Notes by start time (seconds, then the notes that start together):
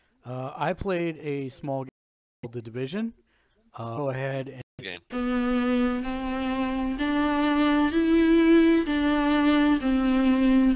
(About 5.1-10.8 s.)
5.12 B3
6.03 C4
6.98 D4
7.91 E4
8.85 D4
9.80 C4